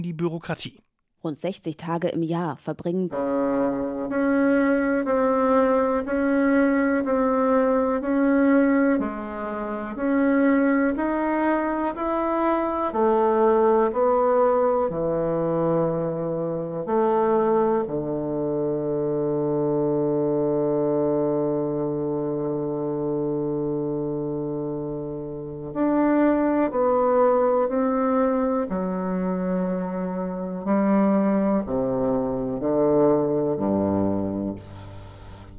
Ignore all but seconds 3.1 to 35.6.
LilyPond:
\new Staff \with { instrumentName = "bassoon" } { \time 4/4 \tempo 4 = 61 cis4 cis'4 c'4 cis'4 | c'4 cis'4 gis4 cis'4 | dis'4 e'4 a4 b4 | e2 a4 d4~ |
d1~ | d2. d'4 | b4 c'4 fis2 | g4 c4 d4 g,4 | }